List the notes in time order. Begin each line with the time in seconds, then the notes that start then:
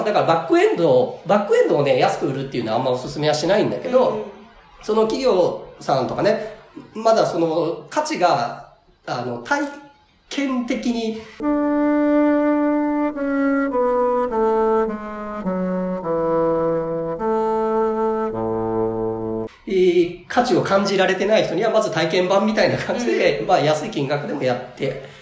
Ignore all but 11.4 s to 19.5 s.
11.40 D4
13.14 C#4
13.70 B3
14.30 A3
14.86 G#3
15.43 F#3
16.02 E3
17.17 A3
18.31 A2